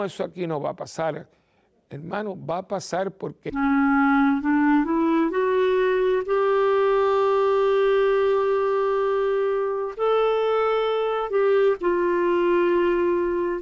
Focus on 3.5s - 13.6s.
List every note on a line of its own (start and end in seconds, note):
3.50 4.41 C#4
4.41 4.84 D4
4.84 5.30 E4
5.30 6.22 F#4
6.25 9.94 G4
9.97 11.30 A4
11.30 11.76 G4
11.80 13.61 F4